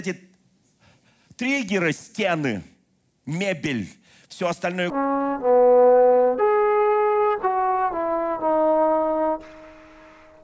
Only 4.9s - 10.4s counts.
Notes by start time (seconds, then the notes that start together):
4.90 C#4
5.39 B3
6.38 G#4
7.42 F#4
7.91 E4
8.40 D#4